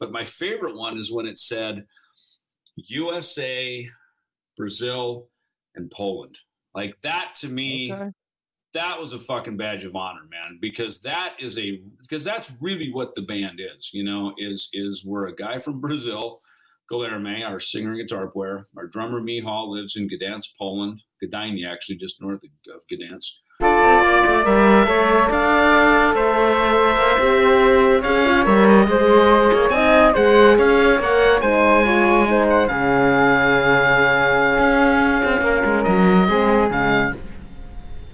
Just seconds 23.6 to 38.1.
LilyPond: <<
  \new Staff \with { instrumentName = "oboe" } { \time 4/4 \tempo 4 = 142 d''2 e''2 | f''2 e''2~ | e''2~ e''8 f''4 e''8 | dis''2~ dis''8 gis''4 fis''8~ |
fis''8 f''4 fis''4 gis''4.~ | gis''4 fis''8 f''2~ f''8~ | f''1~ | f''4 dis''2 f''4 | }
  \new Staff \with { instrumentName = "flute" } { \time 4/4 a'4 d''2 cis''4 | d''2 c''2~ | c''2~ c''8 cis''4.~ | cis''8 c''4. cis''8 dis''4 c''8~ |
c''8 cis''2 c''4 cis''8~ | cis''8 c''4 gis'2~ gis'8~ | gis'1 | ais'2 gis'2 | }
  \new Staff \with { instrumentName = "horn" } { \time 4/4 f'2 ais'4 a'4~ | a'1~ | a'8 g'2 gis'8 f'8 ais'8~ | ais'8 gis'2 dis'4 gis'8~ |
gis'4. ais'4 dis'4 f'8~ | f'8 dis'4 cis'2~ cis'8~ | cis'1~ | cis'2 c'4 gis4 | }
  \new Staff \with { instrumentName = "cello" } { \time 4/4 d'8 c'8 ais8 a8 g4 a4 | d'2 a2 | ais8 c'2 cis'4 g8~ | g8 gis4. ais8 c'4 gis8~ |
gis8 cis'4 ais4 gis4.~ | gis4. cis2~ cis8~ | cis2 cis'4. c'8 | ais8 gis8 fis4 gis4 cis4 | }
>>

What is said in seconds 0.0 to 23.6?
But my favorite one is when it said USA, Brazil, and Poland. Like that to me, Okay. that was a fucking badge of honor, man, because that is a because that's really what the band is, you know, is is we're a guy from Brazil, Guilherme, our singer and guitar player. Our drummer Mihal lives in Gdansk, Poland, Gdynia, actually just north of, of Gdansk.